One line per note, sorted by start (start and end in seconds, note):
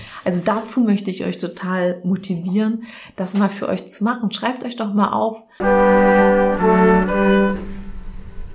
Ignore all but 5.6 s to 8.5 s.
5.60 6.56 G3
5.60 6.58 B3
5.60 7.52 D4
5.60 6.57 G4
6.57 7.06 F#3
6.57 7.06 A3
6.57 7.06 A4
7.06 7.54 G3
7.06 7.55 B4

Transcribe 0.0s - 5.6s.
also dazu möchte ich euch total motivieren, das mal für euch zu machen. Schreibt euch doch mal auf,